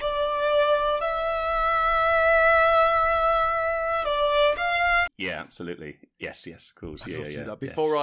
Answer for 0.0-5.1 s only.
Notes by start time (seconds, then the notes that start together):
0.00 D5
1.00 E5
4.04 D5
4.57 F5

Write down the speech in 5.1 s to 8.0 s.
yeah, absolutely, yes, yes, of course, I'd yeah, yeah. Before yes.